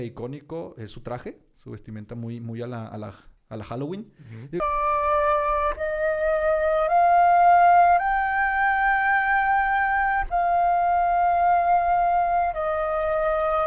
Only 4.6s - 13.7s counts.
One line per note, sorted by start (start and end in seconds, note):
4.60 5.73 D5
5.76 6.88 D#5
6.88 7.98 F5
7.98 10.24 G5
10.30 12.54 F5
12.54 13.66 D#5